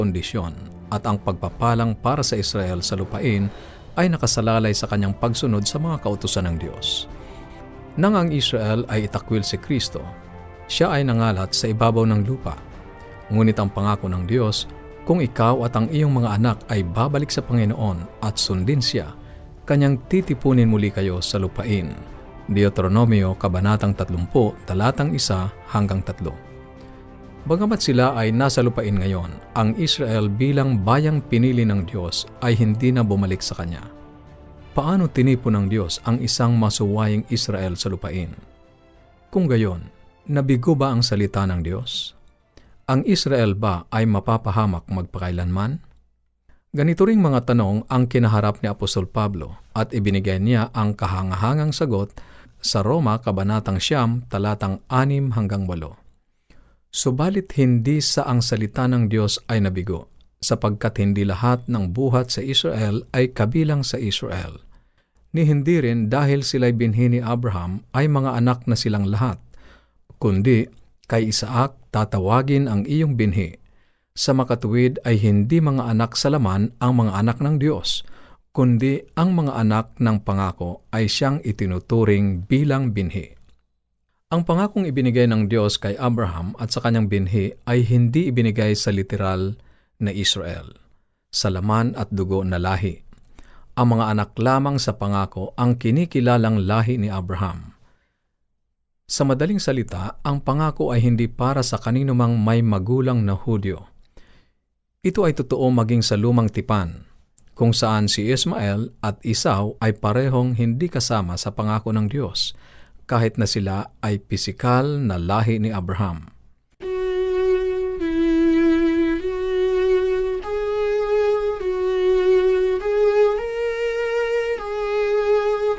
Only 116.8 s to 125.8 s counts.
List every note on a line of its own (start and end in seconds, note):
116.82 117.99 F#4
117.99 119.19 E4
119.19 120.39 F#4
120.43 121.59 G#4
121.59 122.79 F#4
122.80 123.38 G#4
123.38 124.58 A#4
124.58 125.78 G#4